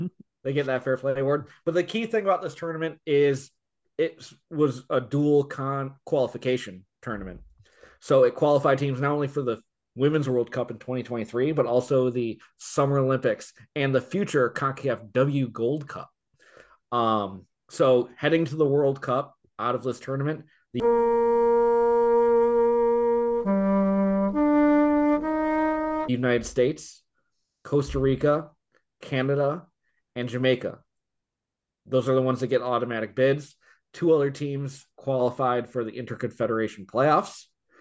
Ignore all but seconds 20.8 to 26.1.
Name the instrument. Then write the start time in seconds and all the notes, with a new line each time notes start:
bassoon
20.80 A#3
23.44 G3
24.32 D4
25.21 D#4